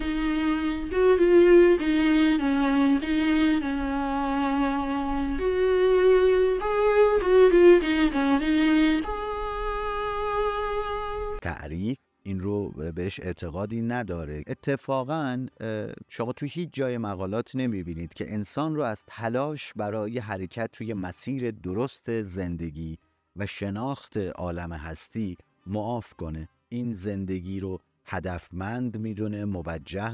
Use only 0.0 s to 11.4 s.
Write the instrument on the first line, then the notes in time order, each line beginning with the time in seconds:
viola
0.00 D#4
0.91 F#4
1.18 F4
1.79 D#4
2.39 C#4
3.02 D#4
3.61 C#4
5.38 F#4
6.60 G#4
7.21 F#4
7.51 F4
7.81 D#4
8.12 C#4
8.40 D#4
9.04 G#4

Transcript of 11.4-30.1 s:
تعریف این رو بهش اعتقادی نداره. اتفاقا شما توی هیچ جای مقالات نمی‌بینید که انسان رو از تلاش برای حرکت توی مسیر درست زندگی و شناخت عالم هستی معاف کنه. این زندگی رو هدفمند می‌دونه موجه